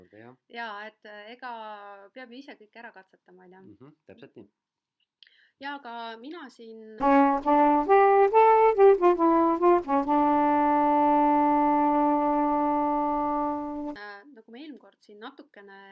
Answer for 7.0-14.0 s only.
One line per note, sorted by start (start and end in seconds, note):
7.00 7.41 C#4
7.43 7.86 D4
7.86 8.29 G4
8.31 8.74 A4
8.74 8.96 G4
8.97 9.15 F4
9.15 9.58 E4
9.58 9.80 F4
9.84 10.04 C#4
10.04 13.95 D4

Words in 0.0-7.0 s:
juurde, jah. ja et ega peab ju ise kõike ära katsetama, on ju. Mhm, täpselt nii ja aga mina siin,